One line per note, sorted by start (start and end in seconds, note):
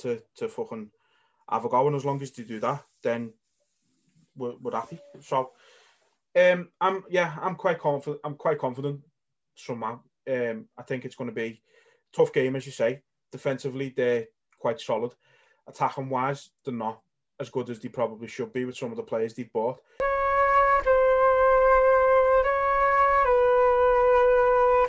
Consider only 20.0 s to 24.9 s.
20.00 20.81 C#5
20.85 22.43 C5
22.43 23.24 C#5
23.24 24.86 B4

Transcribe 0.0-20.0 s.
to to fucking have a go, and as long as they do that, then we're, we're happy. So um, I'm yeah, I'm quite confident. I'm quite confident somehow. Um, I think it's going to be tough game, as you say. Defensively, they're quite solid. Attacking wise, they're not as good as they probably should be with some of the players they've bought.